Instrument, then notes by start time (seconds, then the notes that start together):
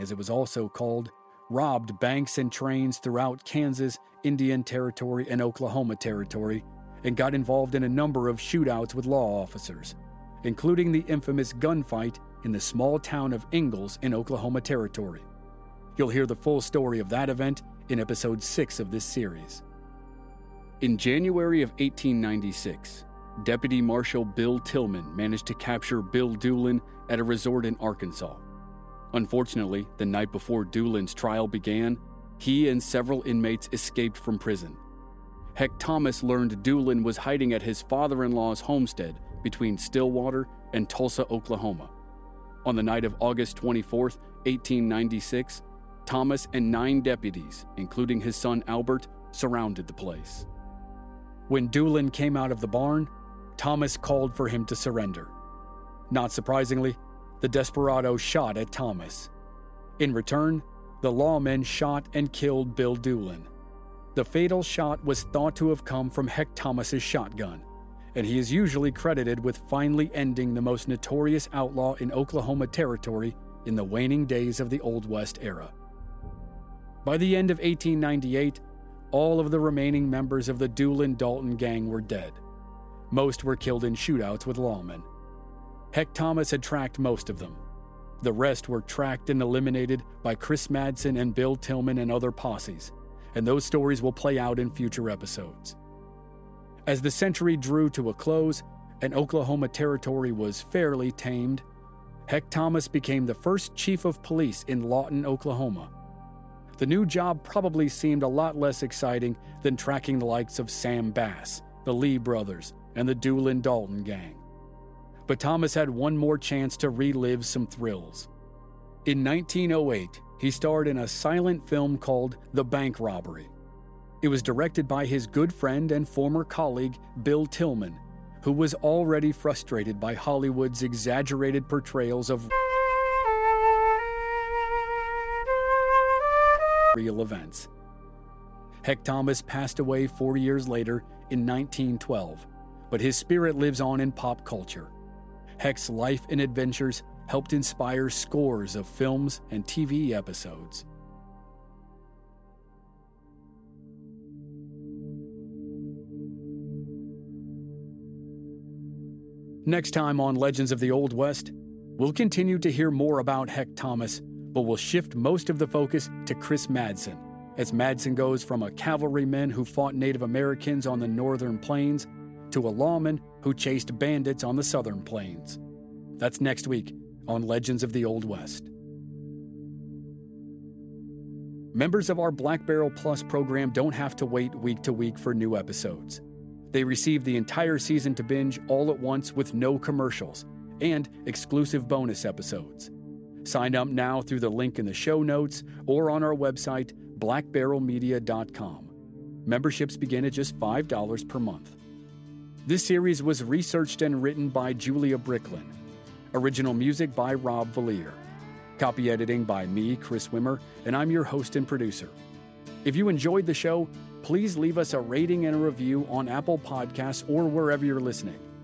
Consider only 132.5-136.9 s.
flute
132.50 C5
133.24 A4
133.97 A#4
135.46 C5
136.20 D5
136.58 D#5